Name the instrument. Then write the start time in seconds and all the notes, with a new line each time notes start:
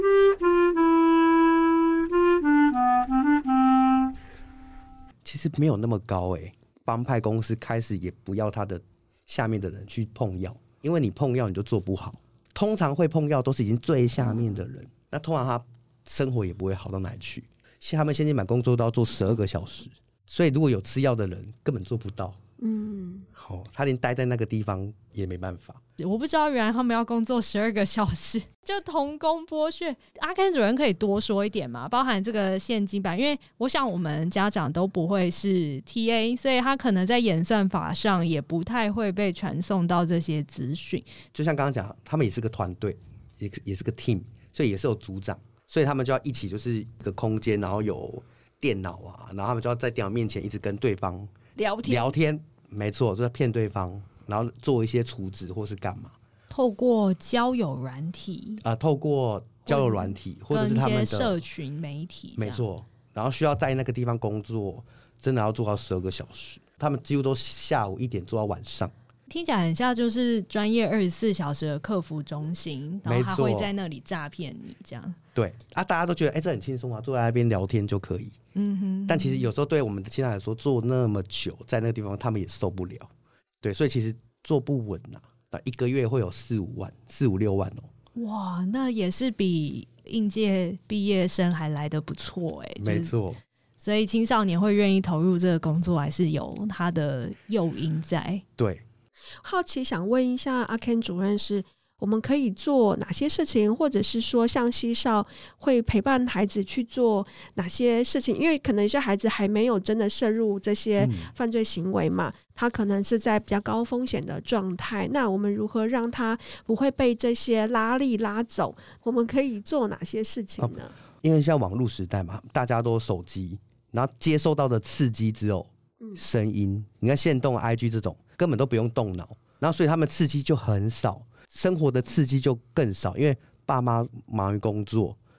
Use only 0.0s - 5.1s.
clarinet
0.00 G4
0.40 F4
0.72 E4
2.09 F4
2.40 D4
2.71 B3
3.06 C4
3.22 D4
3.44 C4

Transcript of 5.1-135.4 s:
其实没有那么高诶、帮派公司开始也不要他的下面的人去碰药，因为你碰药你就做不好。通常会碰药都是已经最下面的人，那通常他生活也不会好到哪里去。像他们现在满工作都要做十二个小时，所以如果有吃药的人根本做不到。嗯，好，他连待在那个地方也没办法。我不知道，原来他们要工作十二个小时， 就童工剥削。阿 Ken 主任可以多说一点嘛？包含这个现金版，因为我想我们家长都不会是 TA，所以他可能在演算法上也不太会被传送到这些资讯。就像刚刚讲，他们也是个团队，也也是个 team，所以也是有组长，所以他们就要一起，就是一个空间，然后有电脑啊，然后他们就要在电脑面前一直跟对方聊天聊天。没错，就是骗对方，然后做一些处置或是干嘛。透过交友软体啊、呃，透过交友软体，或者是他们的社群媒体，没错。然后需要在那个地方工作，真的要做到十二个小时。他们几乎都下午一点做到晚上，听起来很像就是专业二十四小时的客服中心，然后他会在那里诈骗你这样。对啊，大家都觉得哎、欸，这很轻松啊，坐在那边聊天就可以。嗯哼。但其实有时候对我们的青少年来说，坐那么久在那个地方，他们也受不了。对，所以其实坐不稳呐。那一个月会有四五万、四五六万哦。哇，那也是比应届毕业生还来的不错哎、欸。没错。所以青少年会愿意投入这个工作，还是有他的诱因在。对。好奇想问一下阿 Ken 主任是。我们可以做哪些事情，或者是说，像西少会陪伴孩子去做哪些事情？因为可能有些孩子还没有真的涉入这些犯罪行为嘛，他可能是在比较高风险的状态。那我们如何让他不会被这些拉力拉走？我们可以做哪些事情呢？因为像网络时代嘛，大家都手机，然后接受到的刺激只有声音。你看现动 IG 这种根本都不用动脑，然后所以他们刺激就很少。生活的刺激就更少，因为爸妈忙于工作，